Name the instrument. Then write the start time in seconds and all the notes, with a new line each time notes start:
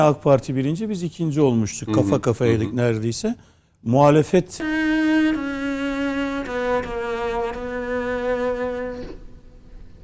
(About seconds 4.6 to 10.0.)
cello
4.60 D#4
5.34 C#4
6.46 B3
6.83 A#3
7.54 B3